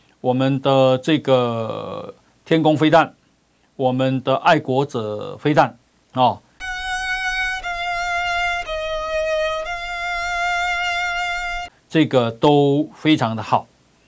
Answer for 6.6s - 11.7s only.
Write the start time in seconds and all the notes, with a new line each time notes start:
6.60 F#5
7.63 F5
8.66 D#5
9.65 F5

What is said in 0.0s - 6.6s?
我们的这个天宫飞弹。我们的爱国者飞弹啊，